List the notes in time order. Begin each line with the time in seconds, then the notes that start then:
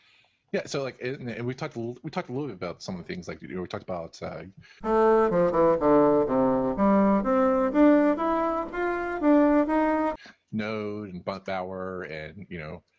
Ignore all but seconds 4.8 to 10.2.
4.83 A3
5.30 F3
5.51 E3
5.79 D3
6.26 C3
6.76 G3
7.23 C4
7.72 D4
8.17 E4
8.72 F4
9.20 D4
9.66 D#4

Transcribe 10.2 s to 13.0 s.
node and bower and you know